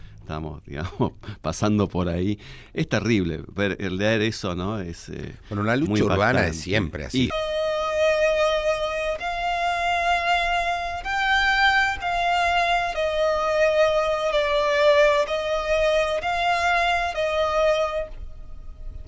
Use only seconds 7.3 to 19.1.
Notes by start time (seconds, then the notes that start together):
7.30 D#5
9.19 F5
11.03 G5
12.01 F5
12.95 D#5
14.32 D5
15.27 D#5
16.21 F5
17.14 D#5